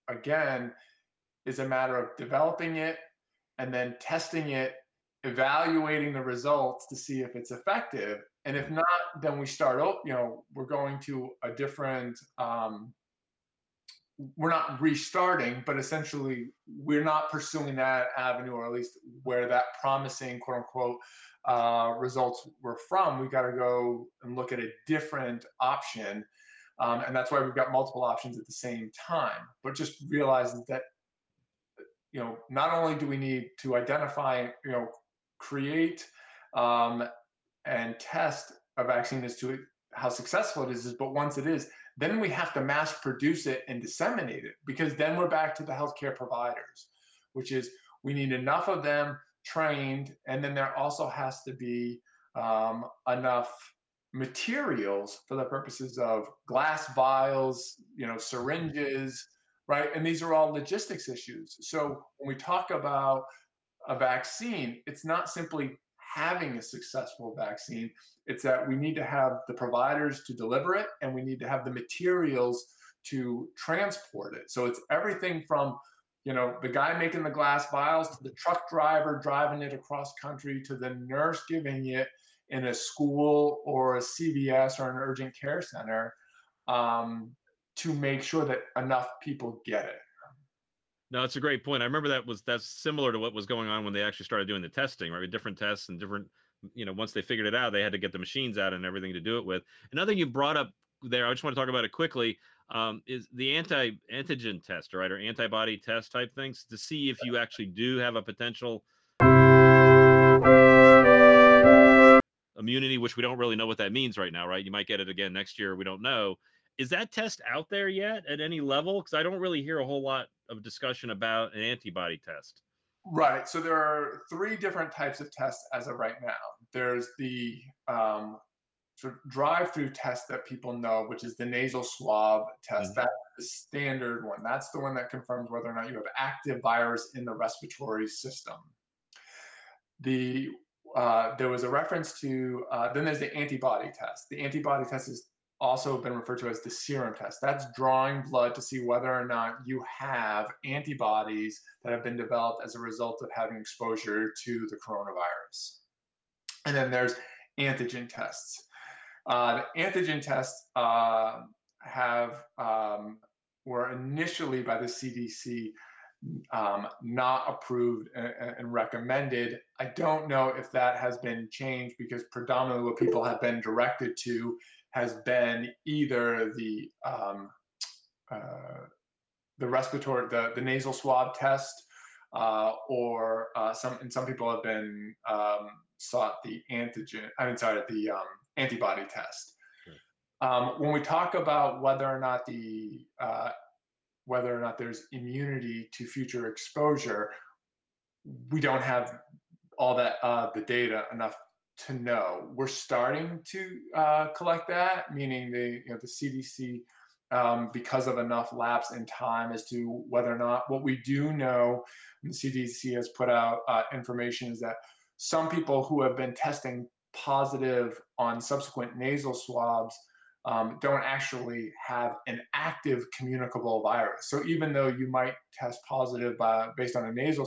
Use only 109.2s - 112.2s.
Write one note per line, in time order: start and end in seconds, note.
109.20 110.41 C3
109.20 110.40 E4
109.20 110.43 G4
109.20 110.40 C5
110.43 111.02 C4
110.43 112.20 G4
110.43 111.03 C5
110.43 111.03 E5
111.02 111.62 B3
111.02 111.63 D5
111.02 111.94 D5
111.63 112.20 C4
111.63 112.20 E5
111.95 112.20 C5